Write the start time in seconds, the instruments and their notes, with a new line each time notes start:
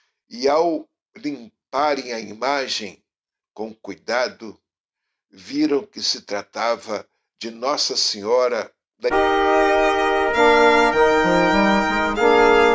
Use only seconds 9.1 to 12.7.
9.10 bassoon D#4, saxophone G4, trumpet A#4, violin D#5
10.33 bassoon A#3, saxophone D4, violin F5
10.92 bassoon D#3, saxophone D#4, violin G5
11.23 bassoon F3
11.52 bassoon G3
11.88 bassoon G#3
12.15 bassoon A#3, saxophone D4, trumpet G#4, violin F5